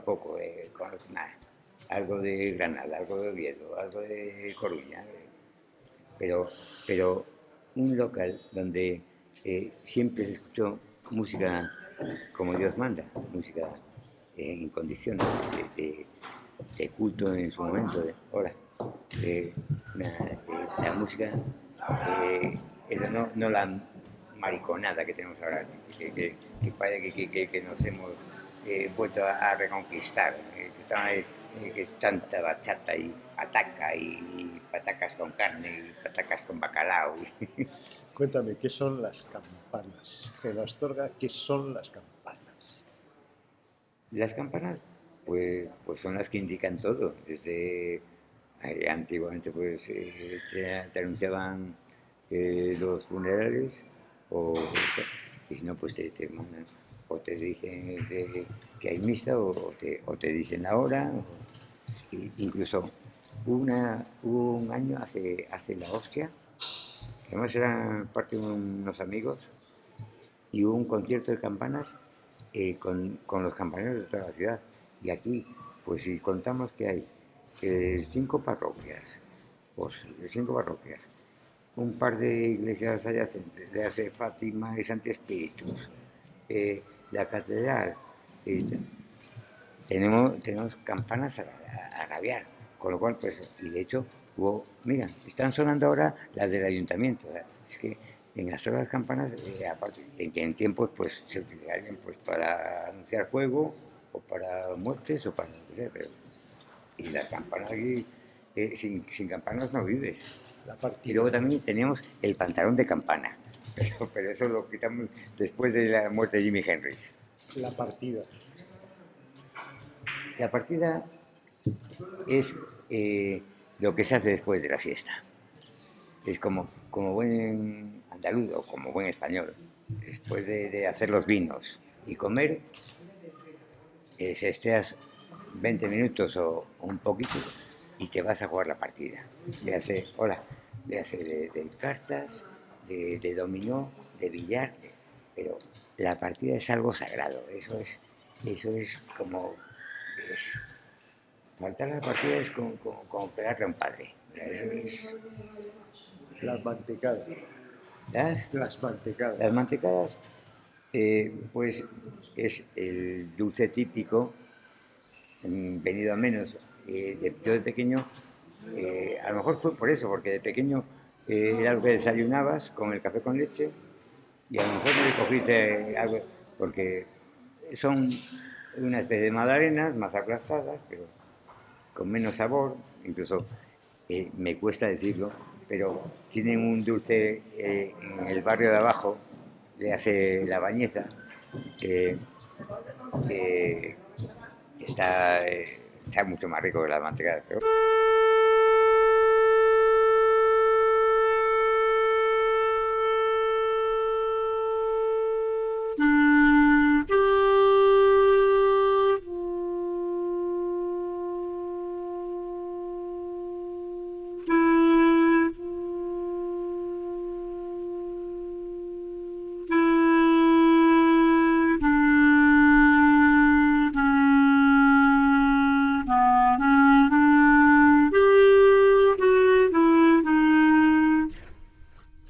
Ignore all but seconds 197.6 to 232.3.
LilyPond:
\new Staff \with { instrumentName = "clarinet" } { \time 4/4 \tempo 4 = 57 a'1~ | a'1 | d'4 g'2 f'4~ | f'1 |
e'4 f'2.~ | f'4 e'2 d'4~ | d'4 cis'2 b8 cis'8 | d'4 g'4 fis'8 e'8 dis'4 | }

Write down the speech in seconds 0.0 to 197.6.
poco, eh, nada, algo de Granada, algo de Oviedo, algo de Coruña, eh, pero, pero un local donde eh, siempre se escuchó música como Dios manda, música eh, en condiciones de, culto en su momento. de- eh, la, la música, no, no la mariconada que tenemos ahora, que, que, que parece que, que- nos hemos eh, vuelto a, a reconquistar, eh, ahí, eh, que es tanta bachata y pataca y patacas con carne y patacas con bacalao. Cuéntame, ¿qué son las campanas? En Astorga, ¿qué son las campanas? Las campanas, pues, pues son las que indican todo. Desde eh, antiguamente, pues eh, te, te anunciaban eh, los funerales, o, y si no, pues te, te mandan, o te dicen de- que hay misa, o, te, o te dicen la hora. o- incluso una, hubo un año hace, hace la hostia, que además eran parte de unos amigos, y hubo un concierto de campanas eh, con, con los campaneros de toda la ciudad. Y aquí, pues si contamos que hay eh, cinco parroquias, pues cinco parroquias, un par de iglesias adyacentes, de hace Fátima y Santi Espíritus, eh, la catedral, tenemos, tenemos campanas a, a, con lo cual, pues, y de hecho, hubo, mira, están sonando ahora las del ayuntamiento, es que en las horas campanas, eh, aparte, en, en tiempos pues se utilizarían pues para anunciar fuego o para muertes o para sea, pero- y las campanas aquí, eh, sin, sin campanas no vives. La Y luego también teníamos el pantalón de campana, pero, pero eso lo quitamos después de la muerte de Jimi Hendrix. La partida. La partida es eh, lo que se hace después de la siesta. Es como, como buen andaluz o como buen español, después de, de hacer los vinos y comer, eh, se esteas 20 minutos o un poquito y te vas a jugar la partida. Le hace, hola, le hace de, de cartas, de, de dominó, de billar, de- pero la partida es algo sagrado, eso es, eso es como... es- faltar a la partida es como, como- como pegarle a un padre. Eso es- Las mantecadas. ¿sabes? Las mantecadas. Las mantecadas, eh, pues es el dulce típico, venido a menos. Eh, de- yo de pequeño, eh, a lo mejor fue por eso, porque de pequeño eh, era lo que desayunabas con el café con leche y a lo mejor me cogiste algo, porque son una especie de magdalenas más aplastadas, pero con menos sabor, incluso me cuesta decirlo, pero tienen un dulce en el barrio de abajo, le hace la bañeza, que está, eh, está mucho más rico que la manteca, pero